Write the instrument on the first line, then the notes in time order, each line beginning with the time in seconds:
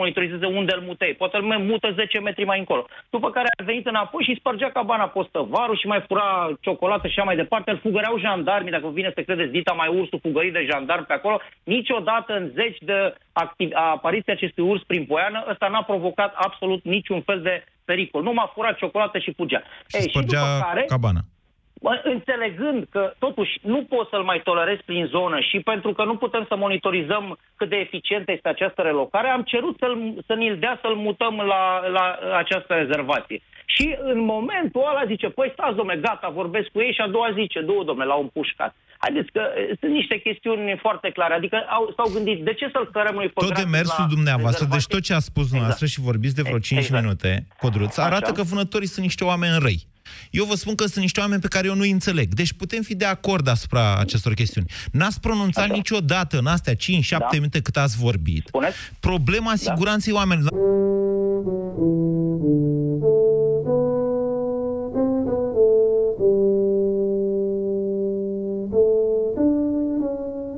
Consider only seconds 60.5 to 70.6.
tuba
60.51 G3
61.44 F#3
61.77 E3
62.40 D3
63.01 A3
63.66 B3
64.94 C4
65.26 B3
65.53 A3
66.18 G3
68.72 A3
69.36 D4
69.99 C#4